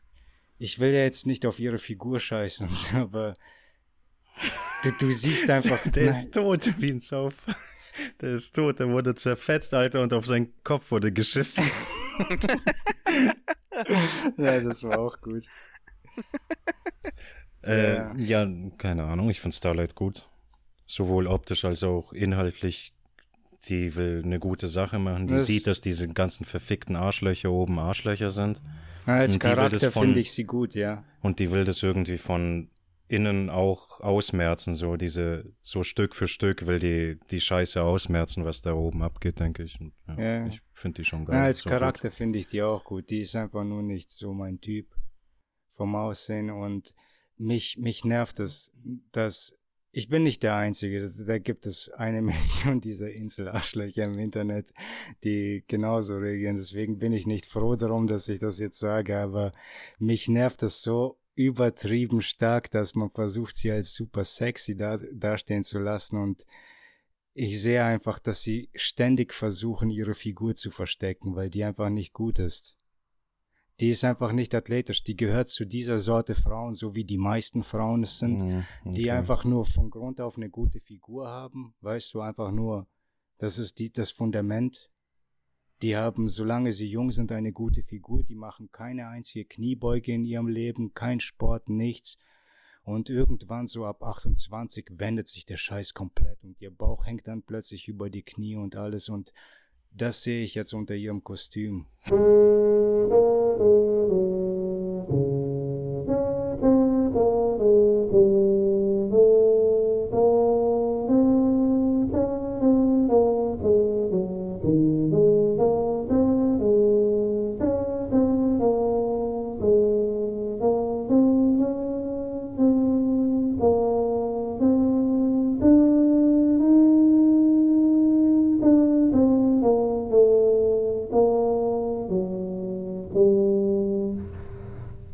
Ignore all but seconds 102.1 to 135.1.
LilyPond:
\new Staff \with { instrumentName = "tuba" } { \time 4/4 \tempo 4 = 60 gis4 ais8 gis8 fis4 cis4 | cis'8 c'8 ais8 gis8 g4 a4 | ais4 c'4 cis'8 c'8 ais8 gis8 | fis8 dis8 gis8 ais8 c'8 gis4 cis'8 |
c'8 ais4 gis4 ais8 c'8 cis'8~ | cis'8 c'4 ais4 c'4 d'8~ | d'8 dis'2 d'8 c'8 ais8 | a4 ais4 fis4 g4 | }